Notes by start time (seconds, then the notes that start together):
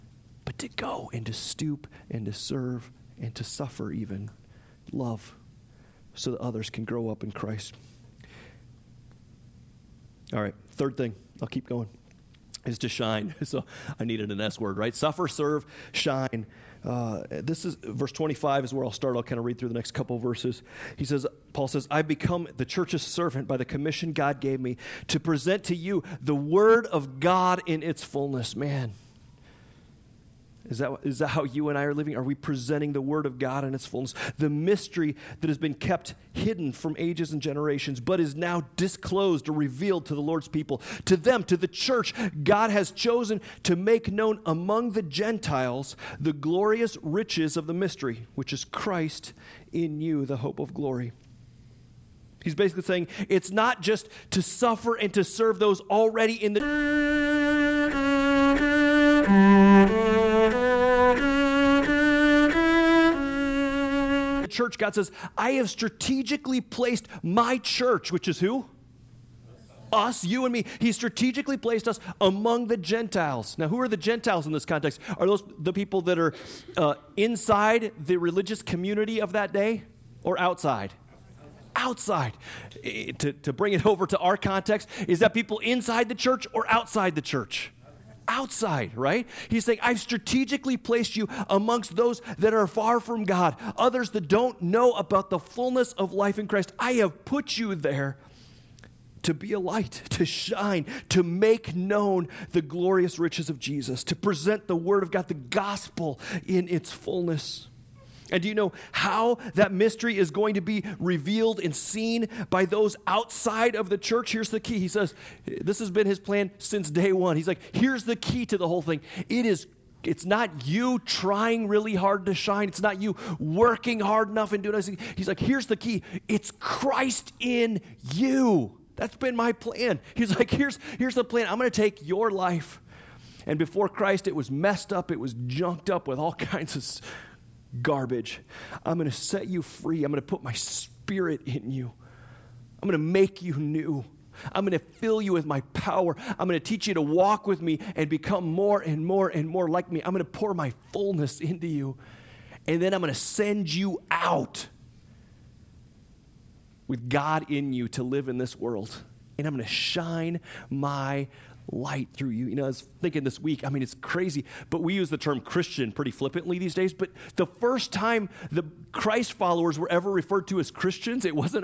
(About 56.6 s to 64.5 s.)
56.60 D4
57.92 C#4
58.58 D4
59.26 G3
59.88 A3
60.51 B3
61.18 C#4
61.85 D4
62.52 E4
63.13 C#4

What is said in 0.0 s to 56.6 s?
but to go and to stoop and to serve and to suffer even, love, so that others can grow up in Christ. All right, third thing, I'll keep going, is to shine. So I needed an S word, right? Suffer, serve, shine. Uh, this is verse 25 is where I'll start. I'll kind of read through the next couple verses. He says, Paul says, I've become the church's servant by the commission God gave me to present to you the word of God in its fullness. Man, is that, is that how you and I are living? Are we presenting the Word of God in its fullness? The mystery that has been kept hidden from ages and generations, but is now disclosed or revealed to the Lord's people. To them, to the church, God has chosen to make known among the Gentiles the glorious riches of the mystery, which is Christ in you, the hope of glory. He's basically saying it's not just to suffer and to serve those already in the